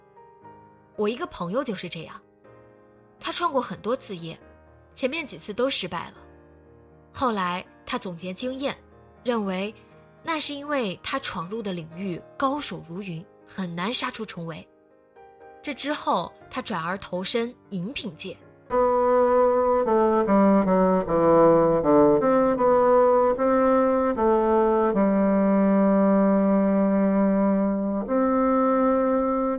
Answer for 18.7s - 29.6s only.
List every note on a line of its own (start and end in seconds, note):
18.70 19.85 B3
19.85 20.24 A3
20.26 20.65 G3
20.65 21.04 F#3
21.07 21.82 E3
21.82 22.20 D3
22.20 22.56 C4
22.56 23.34 B3
23.37 24.15 C4
24.16 24.93 A3
24.93 28.05 G3
28.06 29.58 C4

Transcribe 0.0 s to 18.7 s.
我一个朋友就是这样，他创过很多次业，前面几次都失败了，后来他总结经验，认为那是因为他闯入的领域高手如云。很难杀出重围。这之后，他转而投身饮品界，